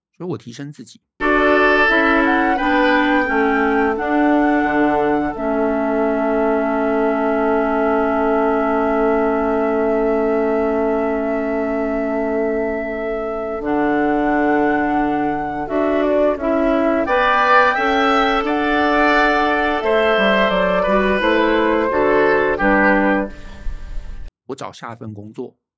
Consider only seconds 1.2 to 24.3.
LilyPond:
<<
  \new Staff \with { instrumentName = "flute" } { \time 4/4 \tempo 4 = 87 d''4 e''8 fis''8 g''2 | fis''2 e''2~ | e''1~ | e''1~ |
e''2 fis''2~ | fis''4 e''8 d''8 e''4 g''4~ | g''4 fis''2 e''4 | d''4 c''2 b'4 | }
  \new Staff \with { instrumentName = "oboe" } { \time 4/4 a'2 b'4 a'4~ | a'1~ | a'1~ | a'1~ |
a'1~ | a'2. d''4 | e''4 d''2 c''4~ | c''8 b'4. a'4 g'4 | }
  \new Staff \with { instrumentName = "clarinet" } { \time 4/4 fis'4 e'4 d'4 cis'4 | d'2 cis'2~ | cis'1~ | cis'1~ |
cis'2 d'2~ | d'4 fis'4 e'4 b'4 | a'1~ | a'8 fis'8 e'4 fis'4 d'4 | }
  \new Staff \with { instrumentName = "bassoon" } { \time 4/4 d'4 cis'4 b4 a4 | d'4 d4 a2~ | a1~ | a1~ |
a2 d2~ | d4 d'4 cis'4 b4 | cis'4 d'2 a8 g8 | fis8 g8 a4 d4 g4 | }
>>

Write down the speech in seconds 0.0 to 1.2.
所以我提升自己，